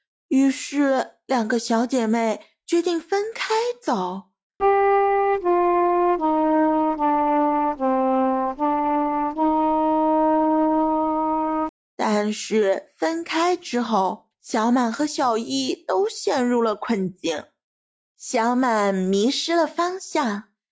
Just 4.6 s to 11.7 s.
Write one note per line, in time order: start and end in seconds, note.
4.60 5.39 G4
5.39 6.17 F4
6.17 6.96 D#4
6.96 7.75 D4
7.76 8.55 C4
8.55 9.33 D4
9.33 11.69 D#4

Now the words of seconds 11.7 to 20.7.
但是，分开之后，小满和小易都陷入了困境。小满迷失了方向，